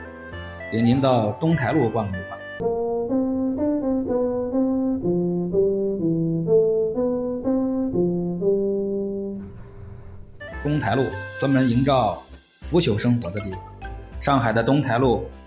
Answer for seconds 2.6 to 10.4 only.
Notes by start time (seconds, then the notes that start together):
2.60 A#3
3.08 C4
3.57 D4
3.81 C4
4.08 B3
4.52 C4
5.03 F3
5.52 G3
5.99 E3
6.46 A3
6.94 B3
7.43 C4
7.93 F3
8.40 G3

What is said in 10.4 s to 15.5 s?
东台路专门营造腐朽生活的地方。上海的东台路